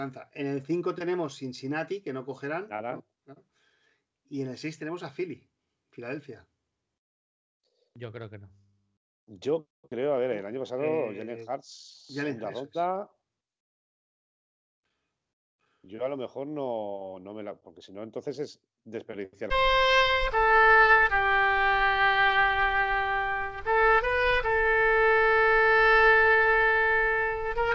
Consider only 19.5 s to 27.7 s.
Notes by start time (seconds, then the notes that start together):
19.50 C5
20.32 A4
21.09 G4
23.65 A4
24.02 B4
24.43 A4
27.56 A#4